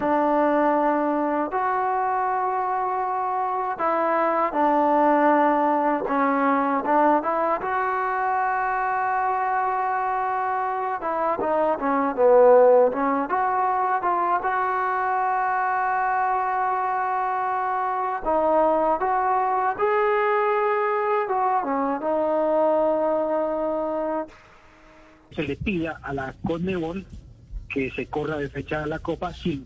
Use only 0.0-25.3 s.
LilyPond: \new Staff \with { instrumentName = "trombone" } { \time 4/4 \tempo 4 = 79 d'2 fis'2~ | fis'4 e'4 d'2 | cis'4 d'8 e'8 fis'2~ | fis'2~ fis'8 e'8 dis'8 cis'8 |
b4 cis'8 fis'4 f'8 fis'4~ | fis'1 | dis'4 fis'4 gis'2 | fis'8 cis'8 dis'2. | }